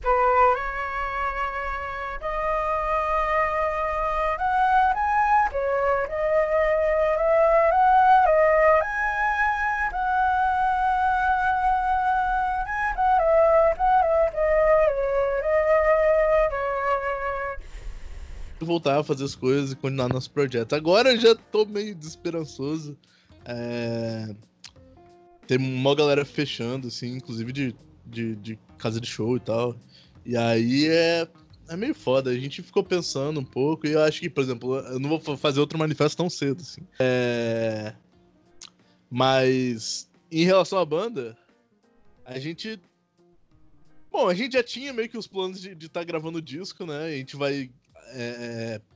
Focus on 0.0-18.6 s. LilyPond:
\new Staff \with { instrumentName = "flute" } { \time 4/4 \tempo 4 = 109 b'4 cis''2. | dis''1 | fis''4 gis''4 cis''4 dis''4~ | dis''4 e''4 fis''4 dis''4 |
gis''2 fis''2~ | fis''2. gis''8 fis''8 | e''4 fis''8 e''8 dis''4 cis''4 | dis''2 cis''2 | }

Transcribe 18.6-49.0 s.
voltar a fazer as coisas e continuar nosso projeto. Agora eu já tô meio desesperançoso. É... Tem uma galera fechando, assim, inclusive de, de, de casa de show e tal. E aí é. é meio foda. A gente ficou pensando um pouco e eu acho que, por exemplo, eu não vou fazer outro manifesto tão cedo, assim. É... Mas, em relação à banda, a gente. Bom, a gente já tinha meio que os planos de estar tá gravando o disco, né? A gente vai é,